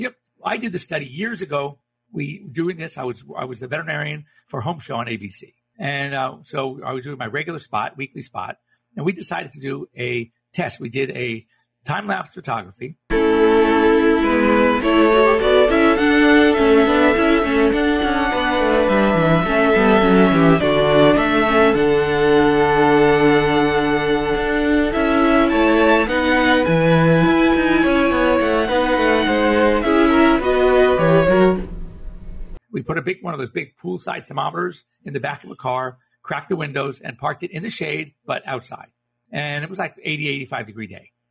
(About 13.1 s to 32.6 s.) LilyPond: <<
  \new Staff \with { instrumentName = "violin" } { \time 4/4 \tempo 4 = 104 a'2 b'4 cis''4 | d''8 e''8 fis''4 e''2 | fis''2 e''2~ | e''4 d''4 e''4 fis''4~ |
fis''1~ | fis''8 e''4 a''4 fis''4 gis''8~ | gis''2~ gis''8 fis''4.~ | fis''4 e''4 dis''4 cis''4 | }
  \new Staff \with { instrumentName = "violin" } { \time 4/4 e'2. a'4~ | a'1~ | a'4 b'2 a'4~ | a'8 g'8 fis'4 a'2~ |
a'1~ | a'4. cis''4 b'4.~ | b'4. cis''4. b'4 | c''4 gis'8 ais'8 b'4. ais'8 | }
  \new Staff \with { instrumentName = "viola" } { \time 4/4 cis'2 b4 e'8 fis'16 g'16 | fis'8 e'8 d'4 cis'8 d'8 e'8 cis'8 | d'2. cis'8 b8 | cis'4 d'4. cis'8 d'4~ |
d'1~ | d'8 e'2 dis'4 e'8~ | e'2. dis'4~ | dis'4 e'4 fis'4 g'8 fis'8 | }
  \new Staff \with { instrumentName = "cello" } { \time 4/4 a2 gis4 a4 | b8 cis'8 d'4 a8 b8 cis'8 a8 | d'8 cis'8 b8 a8 g8 e8 a8 g8 | fis8 e8 d4 a4 d4~ |
d2.~ d8 d'8~ | d'8 cis'4 a4 b4 e8~ | e8 e'8 dis'8 cis'8 b8 a8 b8 a8 | gis4 cis'4 b4 e8 fis8 | }
>>